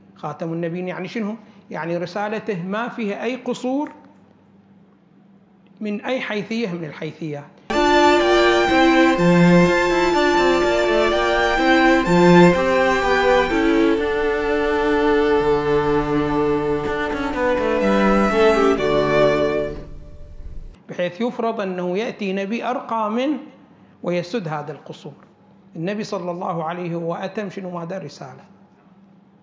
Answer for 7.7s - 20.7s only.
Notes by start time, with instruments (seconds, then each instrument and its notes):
7.70 cello D4, viola F4, violin D5 A5
8.20 cello A#3, violin G5
8.68 cello C4, viola E4, violin C5
9.15 cello F3, viola F4, violin A5
9.66 cello F4
9.90 cello E4
10.14 cello D4, violin D5
10.37 cello C4
10.63 cello A#3
10.87 cello A3
11.11 cello A#3, violin G5
11.55 cello C4, viola E4, violin C5
12.04 cello F3, viola F4, violin A5
12.53 cello C4, viola G4, violin G5
13.02 cello B3, violin B4
13.49 cello C#4, viola E4, violin A4
13.96 cello D4, viola D4, violin F#5
15.40 cello D3
16.87 cello D4
17.13 cello C#4
17.33 cello B3, violin B4
17.58 cello A3
17.80 cello G3, violin E5
18.29 cello A3, viola C#4, violin A4
18.54 violin G4
18.77 cello D3, viola A3, violin F#4 D5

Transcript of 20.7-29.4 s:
بحيث يفرض أنه يأتي نبي أرقى منه ويسد هذا القصور. النبي صلى الله عليه وأتم شنو؟ ماذا رسالة.